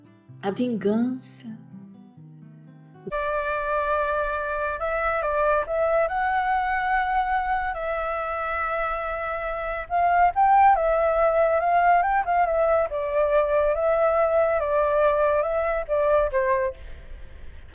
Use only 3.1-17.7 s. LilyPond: \new Staff \with { instrumentName = "flute" } { \time 4/4 \tempo 4 = 141 d''1 | e''4 d''4 e''4 fis''4~ | fis''2. e''4~ | e''1 |
f''4 g''4 e''2 | f''4 g''8 f''8 e''4 d''4~ | d''4 e''2 d''4~ | d''4 e''4 d''4 c''4 | }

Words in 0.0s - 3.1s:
a vingança, o